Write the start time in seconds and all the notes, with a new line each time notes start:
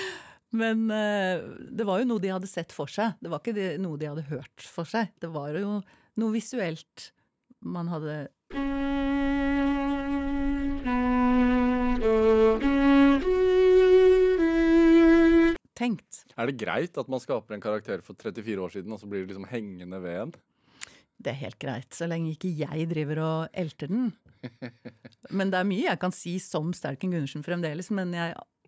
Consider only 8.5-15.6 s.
8.54 C#4
10.84 B3
12.01 A3
12.61 C#4
13.21 F#4
14.38 E4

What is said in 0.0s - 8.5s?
Men eh, det var jo noe de hadde sett for seg. Det var ikke noe de hadde hørt for seg. Det var jo noe visuelt man hadde